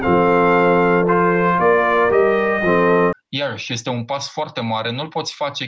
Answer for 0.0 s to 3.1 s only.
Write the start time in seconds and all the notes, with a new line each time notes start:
0.00 F3 C4 A4 F5
1.07 F4 C5
1.58 A#3 A#4 D5
2.10 G3 G4 D#5
2.62 F3 C4 A4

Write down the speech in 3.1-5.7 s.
Iarăși, este un pas foarte mare, nu-l poți face